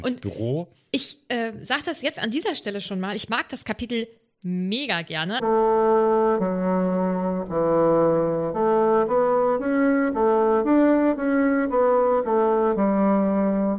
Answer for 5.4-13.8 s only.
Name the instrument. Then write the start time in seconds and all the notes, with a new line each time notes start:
bassoon
5.40 A3
6.39 F#3
7.49 E3
8.53 A3
9.07 B3
9.59 C#4
10.14 A3
10.63 D4
11.16 C#4
11.70 B3
12.24 A3
12.75 G3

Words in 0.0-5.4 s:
Und- Büro. Ich äh, sage das jetzt an dieser Stelle schon mal. Ich mag das Kapitel mega gerne.